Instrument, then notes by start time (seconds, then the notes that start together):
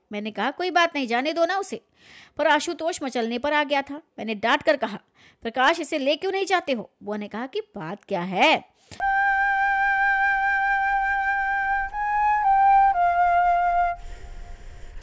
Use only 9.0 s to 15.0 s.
flute
9.00 G5
11.91 G#5
12.43 G5
12.93 F5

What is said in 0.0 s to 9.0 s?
मैंने कहा, कोई बात नहीं, जाने दो ना उसे। पर आशुतोष मचलने पर आ गया था। मैंने डांट कर कहा, प्रकाश, इसे ले क्यों नहीं जाते हो? बुआ ने कहा कि, बात क्या है?